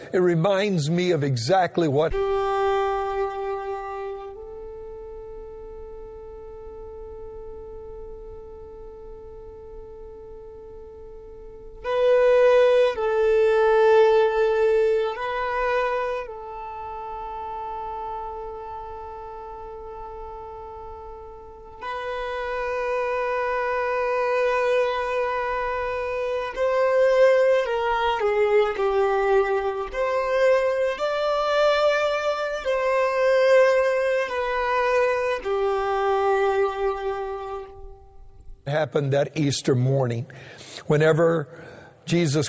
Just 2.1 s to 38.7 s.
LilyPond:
\new Staff \with { instrumentName = "violin" } { \time 4/4 \tempo 4 = 54 g'2 a'2~ | a'1~ | a'8. b'4 a'2 b'16~ | b'8. a'2.~ a'16~ |
a'4.~ a'16 b'2~ b'16~ | b'2 c''4 ais'8 gis'8 | g'4 c''4 d''4. c''8~ | c''4 b'4 g'2 | }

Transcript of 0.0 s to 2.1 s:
it reminds me of exactly what